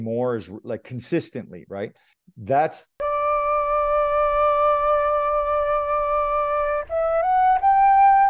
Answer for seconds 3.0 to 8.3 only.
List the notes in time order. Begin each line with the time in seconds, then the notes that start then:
3.00 D5
6.89 E5
7.22 F#5
7.60 G5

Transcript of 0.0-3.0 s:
more is like consistently, right? That's